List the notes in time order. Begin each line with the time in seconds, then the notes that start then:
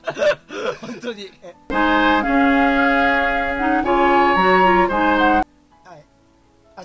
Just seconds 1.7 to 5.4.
1.70 G#3 D#4 C5 G#5
2.21 C#4 G#4 F5
3.56 D#4 F#5
3.83 C#3 F4 C#5 G#5
4.34 F#3 F#4 A#5
4.63 F4
4.88 G#3 D#4 C5 G#5
5.18 F#5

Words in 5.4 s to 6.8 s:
はい。